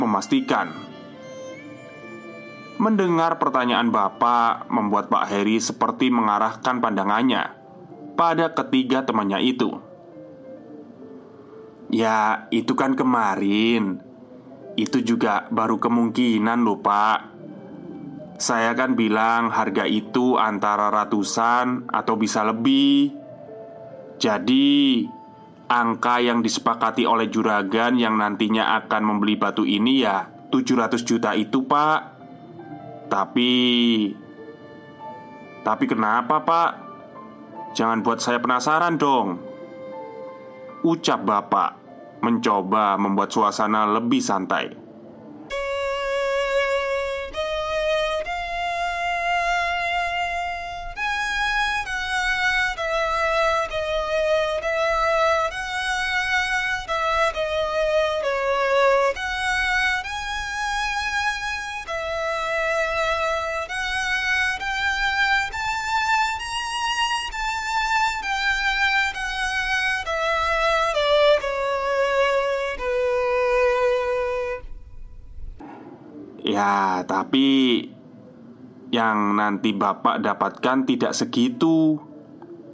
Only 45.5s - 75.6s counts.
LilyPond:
\new Staff \with { instrumentName = "violin" } { \time 4/4 \tempo 4 = 66 cis''2 dis''4 f''4~ | f''2 gis''4 fis''4 | e''4 dis''4 e''4 fis''4~ | fis''8 e''8 dis''4 cis''4 fis''4 |
gis''2 e''2 | fis''4 g''4 a''4 ais''4 | a''4 g''4 fis''4 e''4 | d''8 cis''4. b'2 | }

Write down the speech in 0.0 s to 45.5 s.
memastikan. Mendengar pertanyaan bapak membuat Pak Heri seperti mengarahkan pandangannya pada ketiga temannya itu. Ya, itu kan kemarin. Itu juga baru kemungkinan loh, Pak. Saya kan bilang harga itu antara ratusan atau bisa lebih. Jadi, angka yang disepakati oleh juragan yang nantinya akan membeli batu ini ya 700 juta itu, Pak. Tapi Tapi kenapa pak? Jangan buat saya penasaran dong Ucap bapak Mencoba membuat suasana lebih santai.